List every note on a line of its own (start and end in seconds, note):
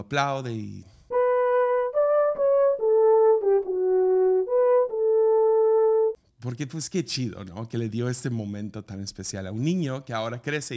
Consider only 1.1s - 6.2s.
1.10 1.93 B4
1.93 2.35 D5
2.36 2.78 C#5
2.79 3.41 A4
3.41 3.62 G4
3.65 4.46 F#4
4.46 4.88 B4
4.89 6.15 A4